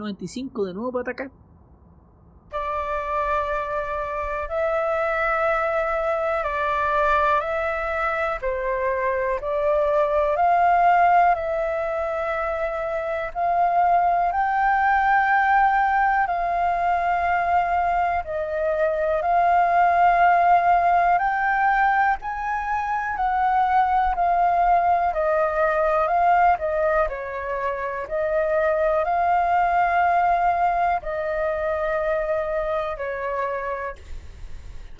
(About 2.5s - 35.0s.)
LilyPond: \new Staff \with { instrumentName = "flute" } { \time 4/4 \tempo 4 = 61 d''2 e''2 | d''4 e''4 c''4 d''4 | f''4 e''2 f''4 | g''2 f''2 |
dis''4 f''2 g''4 | gis''4 fis''4 f''4 dis''4 | f''8 dis''8 cis''4 dis''4 f''4~ | f''4 dis''2 cis''4 | }